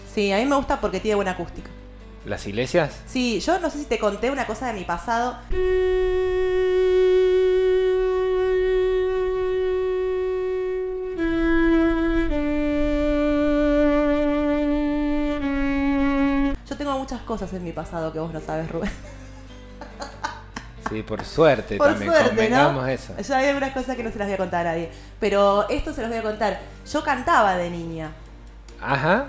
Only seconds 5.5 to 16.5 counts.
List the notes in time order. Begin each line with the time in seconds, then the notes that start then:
5.52 F#4
11.17 E4
12.29 D4
15.40 C#4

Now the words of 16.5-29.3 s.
Yo tengo muchas cosas en mi pasado que vos no sabes, Rubén. Sí, por suerte Por también, suerte, convengamos ¿no? eso. Ya hay algunas cosas que no se las voy a contar a nadie. Pero esto se los voy a contar. Yo cantaba de niña. Ajá.